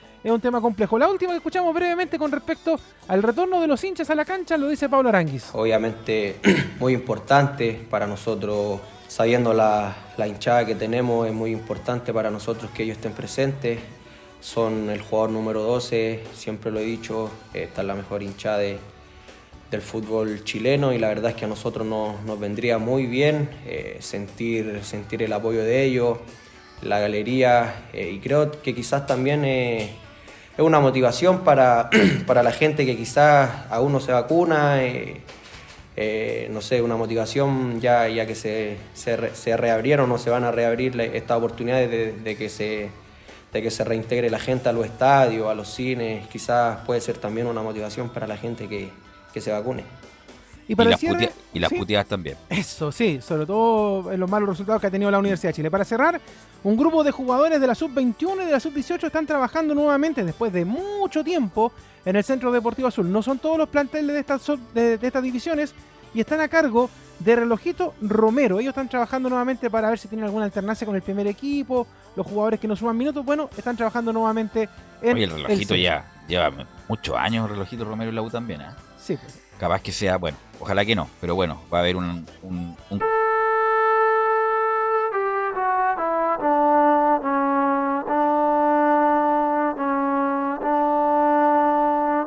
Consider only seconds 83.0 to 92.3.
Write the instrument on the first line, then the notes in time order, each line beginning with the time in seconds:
trombone
83.00 A4
85.11 G4
85.55 F#4
85.97 E4
86.39 D4
87.21 C#4
88.08 D4
89.76 C#4
90.61 D4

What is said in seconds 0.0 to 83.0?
es un tema complejo. La última que escuchamos brevemente con respecto al retorno de los hinchas a la cancha lo dice Pablo Aranguis. Obviamente muy importante para nosotros, sabiendo la, la hinchada que tenemos, es muy importante para nosotros que ellos estén presentes. Son el jugador número 12, siempre lo he dicho, eh, esta es la mejor hinchada de- del fútbol chileno y la verdad es que a nosotros nos, nos vendría muy bien eh, sentir, sentir el apoyo de ellos, la galería eh, y creo que quizás también eh, es una motivación para, para la gente que quizás aún no se vacuna. Eh, no sé, una motivación ya, ya que se, se, re- se reabrieron o se van a reabrir estas oportunidades de, de que se, de que se reintegre la gente a los estadios, a los cines, quizás puede ser también una motivación para la gente que, que se vacune. Y para el las, cierre, putea- y las sí. puteadas también. Eso, sí, sobre todo en los malos resultados que ha tenido la Universidad de Chile. Para cerrar, un grupo de jugadores de la Sub-21 y de la Sub-18 están trabajando nuevamente después de mucho tiempo en el Centro Deportivo Azul. No son todos los planteles de estas, de, de estas divisiones y están a cargo de Relojito Romero. Ellos están trabajando nuevamente para ver si tienen alguna alternancia con el primer equipo, los jugadores que no suman minutos. Bueno, están trabajando nuevamente en Oye, el relojito ya lleva muchos años, el relojito Romero y la U también, ¿ah? Sí, pues. Capaz que sea, bueno, ojalá que no, pero bueno, va a haber un, un- un